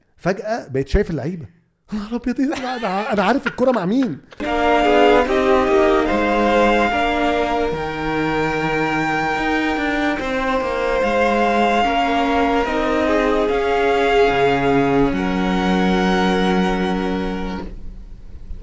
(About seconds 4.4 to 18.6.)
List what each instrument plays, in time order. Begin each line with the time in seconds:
4.40 cello A#3, viola D4, violin A#4 F5
4.83 cello B3, violin G#4
5.25 cello C4, viola D#4, violin G4 D#5
5.67 cello A#3
6.05 violin C5 F5
6.11 cello G#3
6.91 cello A#3, viola D4, violin A#4
7.72 cello D#3, viola D#4, violin G5
9.36 cello D#4
9.76 cello D4
10.19 cello C4, violin C5
10.60 cello A#3
11.01 cello G#3, violin F5
11.82 cello A#3, viola C#4, violin A#4
12.65 cello C4, viola D#4, violin D#5
13.06 violin G#4
13.47 cello C#4, viola C#4, violin F5
14.30 cello C#3
15.11 cello F#3, violin A#4 F#5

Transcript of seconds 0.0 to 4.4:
فجأة بقيت شايف اللعيبة. يا نهار أبيض إيه ده؟ أنا أنا عارف الكوره مع مين.